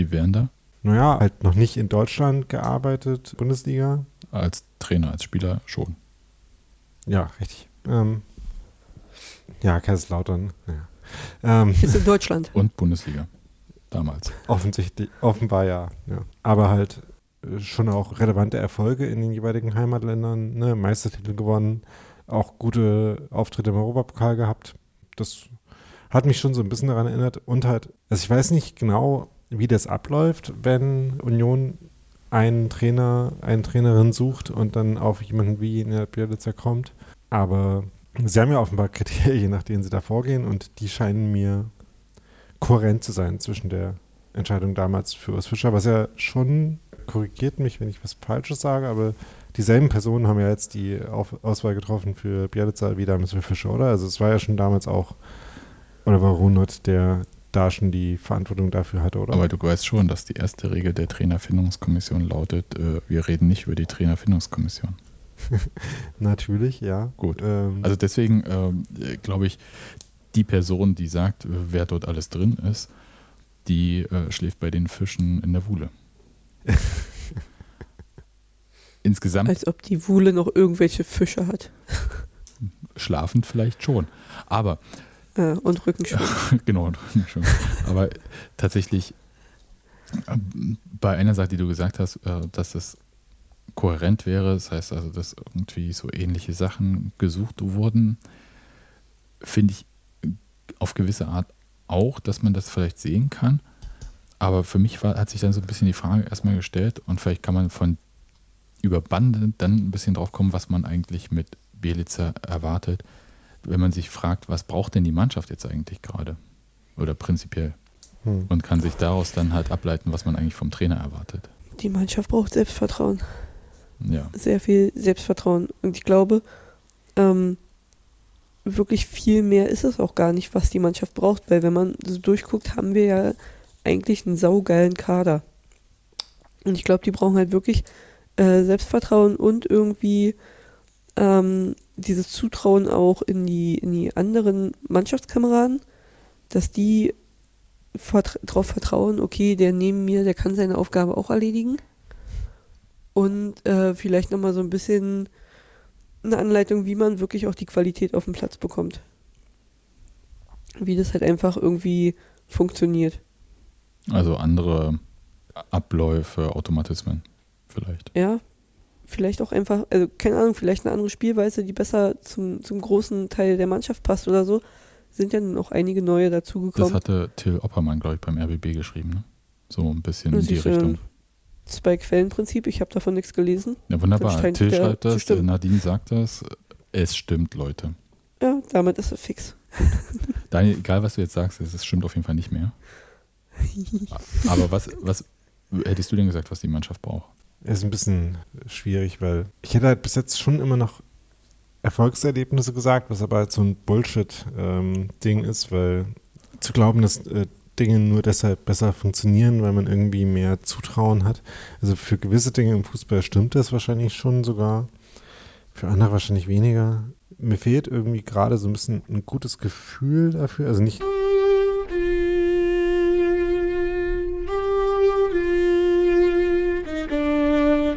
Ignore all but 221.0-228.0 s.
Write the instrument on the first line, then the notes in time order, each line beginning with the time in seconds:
viola
221.00 G4
221.89 F4
224.47 G4
225.32 F4
226.85 D#4
227.09 D4